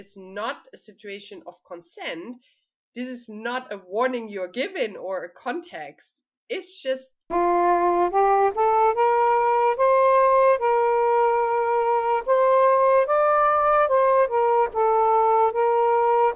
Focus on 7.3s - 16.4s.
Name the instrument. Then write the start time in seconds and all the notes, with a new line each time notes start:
saxophone
7.30 F4
8.10 G4
8.54 A4
8.94 A#4
9.77 C5
10.59 A#4
12.26 C5
13.06 D5
13.88 C5
14.27 A#4
14.73 A4
15.52 A#4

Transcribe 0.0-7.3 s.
is not a situation of consent, this is not a warning you're given or a context. It's just,